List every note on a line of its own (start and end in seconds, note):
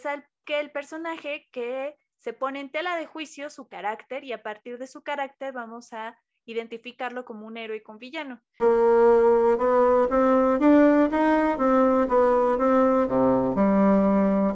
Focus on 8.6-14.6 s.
8.60 9.57 A#3
9.57 10.07 B3
10.10 10.59 C4
10.59 11.09 D4
11.11 11.58 D#4
11.58 12.07 C4
12.08 12.57 B3
12.57 13.07 C4
13.07 13.55 C3
13.55 14.54 G3